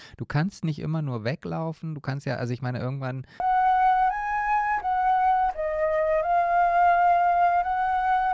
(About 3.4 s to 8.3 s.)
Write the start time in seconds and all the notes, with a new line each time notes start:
3.40 F#5
4.09 G#5
4.81 F#5
5.54 D#5
6.22 F5
7.63 F#5